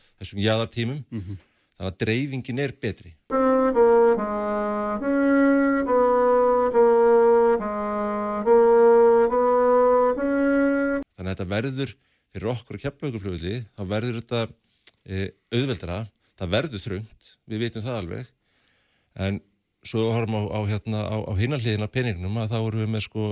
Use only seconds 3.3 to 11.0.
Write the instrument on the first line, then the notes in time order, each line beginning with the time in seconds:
bassoon
3.30 C4
3.73 A#3
4.16 G#3
4.99 C#4
5.85 B3
6.72 A#3
7.59 G#3
8.44 A#3
9.28 B3
10.15 C#4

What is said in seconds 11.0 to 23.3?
Þannig að þetta verður fyrir okkur að kepla ykkur flugulli þá verður þetta e, auðveldara það verður þröngt, við vitum það alveg. En svo horfum á, á, hérna, á, á hinanliðina peningnum að þá erum við með sko